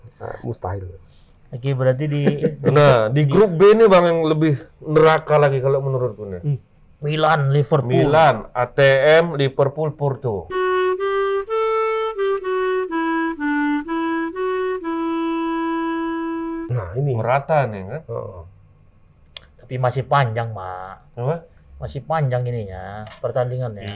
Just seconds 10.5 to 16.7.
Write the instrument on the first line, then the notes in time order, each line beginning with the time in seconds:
clarinet
10.50 F#4
10.96 G4
11.47 A4
12.15 G4
12.40 F#4
12.87 E4
13.36 D4
13.84 E4
14.32 F#4
14.80 E4